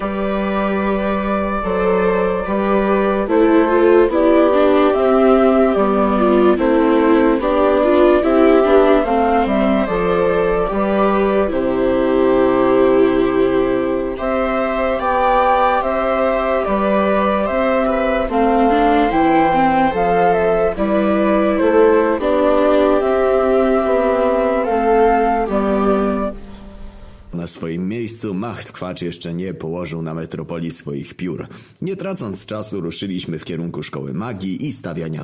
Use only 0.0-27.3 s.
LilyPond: <<
  \new Staff \with { instrumentName = "flute" } { \time 4/4 \tempo 4 = 73 d''1 | c''4 d''4 e''4 d''4 | c''4 d''4 e''4 f''8 e''8 | d''2 c''2~ |
c''4~ c''16 e''4 g''4 e''8.~ | e''16 d''4 e''4 f''4 g''8.~ | g''16 f''8 e''8 d''4 c''8. d''4 | e''2 f''4 d''4 | }
  \new Staff \with { instrumentName = "viola" } { \time 4/4 b'2 c''4 b'4 | a'4 g'2~ g'8 f'8 | e'4 d'4 g'4 c''4~ | c''4 b'4 g'2~ |
g'4~ g'16 c''4 d''4 c''8.~ | c''16 b'4 c''8 b'8 c''4.~ c''16~ | c''4~ c''16 b'4 a'8. g'4~ | g'2 a'4 g'4 | }
  \new Staff \with { instrumentName = "viola" } { \time 4/4 g'2 a'4 g'4 | e'8 f'8 e'8 d'8 c'4 b4 | c'4 g'8 f'8 e'8 d'8 c'4 | a'4 g'4 e'2~ |
e'4~ e'16 g'2~ g'8.~ | g'2~ g'16 c'8 d'8 e'8 c'16~ | c'16 a'4 e'4.~ e'16 d'4 | c'2. b4 | }
  \new Staff \with { instrumentName = "bassoon" } { \time 4/4 g2 fis4 g4 | a4 b4 c'4 g4 | a4 b4 c'8 b8 a8 g8 | f4 g4 c2~ |
c4~ c16 c'4 b4 c'8.~ | c'16 g4 c'4 a4 e8.~ | e16 f4 g4 a8. b4 | c'4 b4 a4 g4 | }
>>